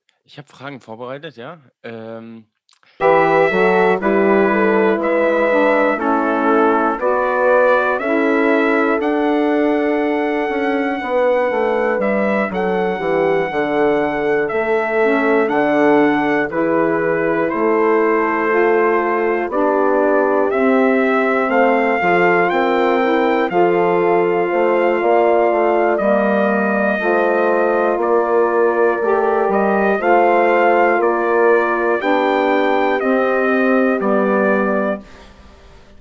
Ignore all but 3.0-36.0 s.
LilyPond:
<<
  \new Staff \with { instrumentName = "trumpet" } { \time 4/4 \tempo 4 = 60 e''4 b'4 e''4 a'4 | d''4 e''4 fis''2~ | fis''4 e''8 fis''2 e''8~ | e''8 fis''4 b'4 c''4.~ |
c''8 d''4 e''4 f''4 g''8~ | g''8 f''2~ f''8 dis''4~ | dis''4 d''4. dis''8 f''4 | d''4 g''4 dis''4 d''4 | }
  \new Staff \with { instrumentName = "horn" } { \time 4/4 b'8 a'8 g'8 a'8 b'4 e'4 | b'4 a'2. | b'4. a'8 g'8 a'4.~ | a'4. gis'4 a'4.~ |
a'8 g'2 c''8 a'8 ais'8~ | ais'8 a'4 c''8 d''2 | c''4 ais'2 c''4 | ais'4 g'2. | }
  \new Staff \with { instrumentName = "saxophone" } { \time 4/4 g'8 fis'8 e'4. d'8 cis'4 | fis'4 e'4 d'2~ | d'1 | cis'8 d'4 e'2 f'8~ |
f'8 d'4 c'4. f'4 | e'8 f'2~ f'8 ais4 | f'2 g'4 f'4~ | f'4 d'4 c'4 b4 | }
  \new Staff \with { instrumentName = "bassoon" } { \time 4/4 e8 fis8 g4 gis4 a4 | b4 cis'4 d'4. cis'8 | b8 a8 g8 fis8 e8 d4 a8~ | a8 d4 e4 a4.~ |
a8 b4 c'4 a8 f8 c'8~ | c'8 f4 a8 ais8 a8 g4 | a4 ais4 a8 g8 a4 | ais4 b4 c'4 g4 | }
>>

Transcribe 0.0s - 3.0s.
Ich habe Fragen vorbereitet, ja. Ähm,